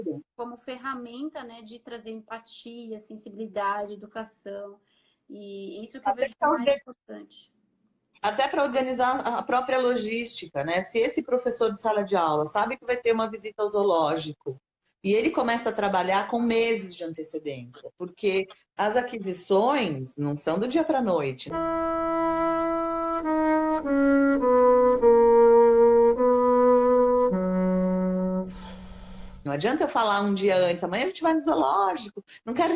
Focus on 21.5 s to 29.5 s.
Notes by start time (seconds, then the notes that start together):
21.50 E4
23.23 D#4
23.83 C#4
24.39 B3
25.00 A#3
26.15 B3
27.30 F#3